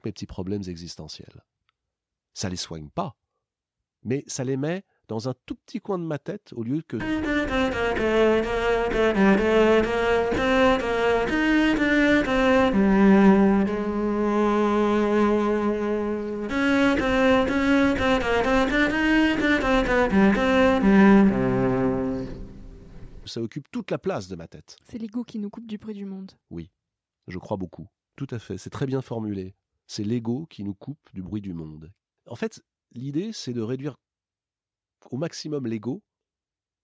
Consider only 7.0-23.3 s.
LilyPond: \new Staff \with { instrumentName = "cello" } { \time 4/4 \tempo 4 = 126 dis'8 d'8 c'8 ais8 a4 ais4 | a8 g8 a4 ais4 c'4 | ais4 dis'4 d'4 c'4 | g2 gis2~ |
gis1 | cis'4 c'4 cis'4 c'8 ais8 | c'8 d'8 dis'4 d'8 c'8 b8 g8 | c'4 g4 c2 | }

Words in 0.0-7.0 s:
que mes petits problèmes existentiels. Ça les soigne pas, mais ça les met dans un tout petit coin de ma tête au lieu que